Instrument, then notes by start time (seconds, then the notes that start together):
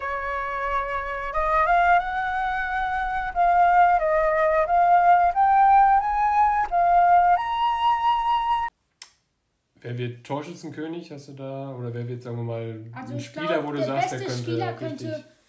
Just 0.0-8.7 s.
flute
0.00 C#5
1.33 D#5
1.66 F5
1.99 F#5
3.34 F5
3.99 D#5
4.66 F5
5.34 G5
6.00 G#5
6.70 F5
7.36 A#5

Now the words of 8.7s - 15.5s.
Wer wird Torschützenkönig, hast du da? Oder wer wird, sagen wir mal, also ein Spieler, glaub, wo du sagst, der könnte. Spieler könnte